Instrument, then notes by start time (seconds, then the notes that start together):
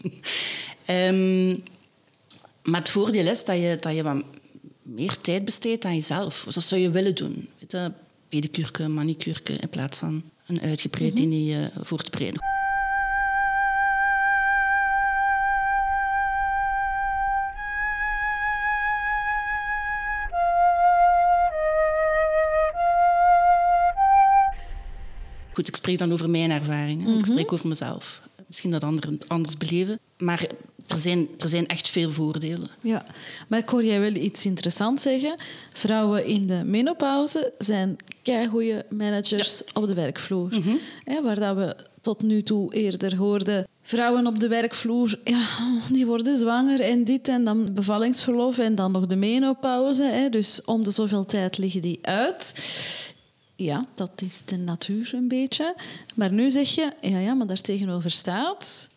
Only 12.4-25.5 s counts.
flute
12.40 G5
17.54 G#5
20.31 F5
21.50 D#5
22.72 F5
23.94 G5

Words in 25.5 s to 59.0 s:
Goed, ik spreek dan over mijn ervaringen. Ik spreek over mezelf. Misschien dat anderen het anders beleven. Maar er zijn, er zijn echt veel voordelen. Ja, maar ik hoor jij wel iets interessants zeggen. Vrouwen in de menopauze zijn goede managers op de werkvloer. Hè, waar dat we tot nu toe eerder hoorden... Vrouwen op de werkvloer, ja, die worden zwanger en dit en dan bevallingsverlof en dan nog de menopauze. Hè, dus om de zoveel tijd liggen die uit. Ja, dat is de natuur een beetje. Maar nu zeg je, ja, ja, maar daar tegenover staat...